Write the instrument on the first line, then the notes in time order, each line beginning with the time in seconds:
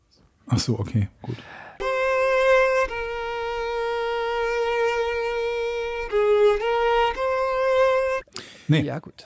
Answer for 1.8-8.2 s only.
violin
1.80 C5
2.88 A#4
6.10 G#4
6.60 A#4
7.15 C5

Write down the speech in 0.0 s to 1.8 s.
Ach so, okay, gut.